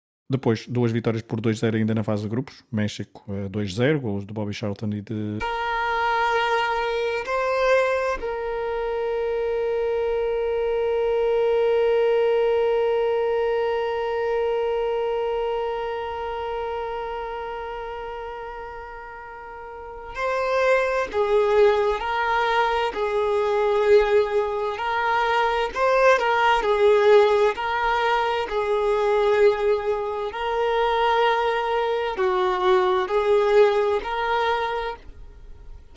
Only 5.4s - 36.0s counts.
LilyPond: \new Staff \with { instrumentName = "violin" } { \time 4/4 \tempo 4 = 65 ais'2 c''4 ais'4~ | ais'1~ | ais'1~ | ais'1 |
c''4 gis'4 ais'4 gis'4~ | gis'4 ais'4 c''8 ais'8 gis'4 | ais'4 gis'2 ais'4~ | ais'4 fis'4 gis'4 ais'4 | }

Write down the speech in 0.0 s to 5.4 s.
depois, duas vitórias por 2-0 ainda na fase de grupos. México uh, 2-0, gols de Bobby Charlton e de